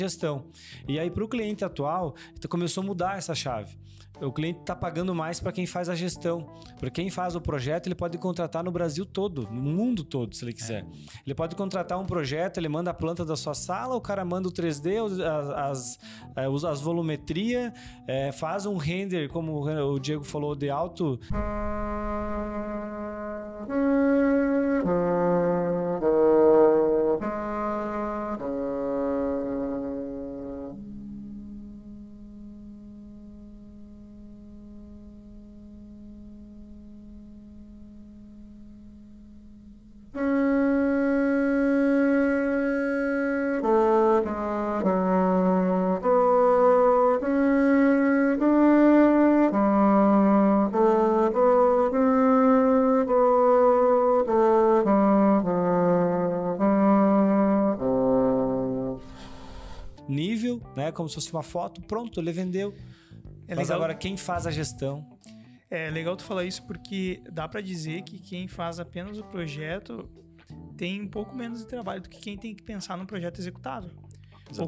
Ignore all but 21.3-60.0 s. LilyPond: \new Staff \with { instrumentName = "bassoon" } { \time 4/4 \tempo 4 = 51 gis2 cis'4 f4 | dis4 gis4 cis2 | gis1~ | gis1 |
cis'2. a8 gis8 | fis4 b4 cis'4 d'4 | g4 a8 b8 c'4 b4 | a8 g8 f4 g4 c4 | }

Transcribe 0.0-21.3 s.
gestão. E aí, para o cliente atual, começou a mudar essa chave o cliente está pagando mais para quem faz a gestão. Para quem faz o projeto, ele pode contratar no Brasil todo, no mundo todo, se ele quiser. É. Ele pode contratar um projeto, ele manda a planta da sua sala, o cara manda o 3D, as, as, as volumetria, é, faz um render, como o Diego falou, de alto